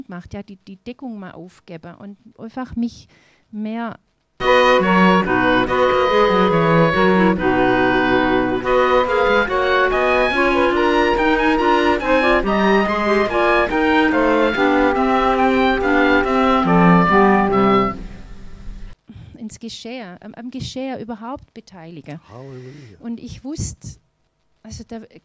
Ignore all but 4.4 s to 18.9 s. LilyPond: <<
  \new Staff \with { instrumentName = "oboe" } { \time 4/4 \tempo 4 = 142 dis''4 cis''4 b'4 dis''4~ | dis''4 cis''2 b'4~ | b'2 dis''4 f''4 | fis''4 gis''2 ais''4 |
g''8 gis''8 ais''4 gis''4 ais''4 | c'''4 gis''4 g''4 f''4~ | f''4 e''4 g''4 f''4 | e''4 d''2 e''4 | }
  \new Staff \with { instrumentName = "saxophone" } { \time 4/4 b'4 ais'4 fis'4 b'4~ | b'2 ais'4 fis'4~ | fis'2 b'2 | cis''4 dis''4 cis''8 b'8 ais'4~ |
ais'2 c''8 d''8 dis''4~ | dis''4 d''4 ais'4 c''4 | g'1~ | g'4 a'4 g'2 | }
  \new Staff \with { instrumentName = "clarinet" } { \time 4/4 fis'2 dis'4 fis'4 | gis'2 fis'8 e'8 dis'4~ | dis'2 fis'4 gis'4 | fis'2 f'2 |
dis'4 f'4 dis'8 f'8 g'4 | gis'8 g'8 f'4 dis'2 | d'4 c'2 d'4 | c'2 b4 g4 | }
  \new Staff \with { instrumentName = "cello" } { \time 4/4 b4 fis4 b,4 b8 ais8 | gis8 fis8 e4 fis4 b,4~ | b,2 b4 ais8 gis8 | ais4 b4 cis'4 d'4 |
dis'4 d'4 c'4 g4 | gis4 ais4 dis'4 a4 | b4 c'2 b4 | c'4 f4 g4 c4 | }
>>